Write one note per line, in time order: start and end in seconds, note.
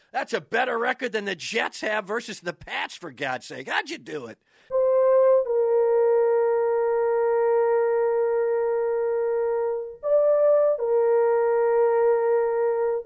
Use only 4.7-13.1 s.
4.70 5.45 C5
5.45 10.01 A#4
10.03 10.78 D5
10.78 13.05 A#4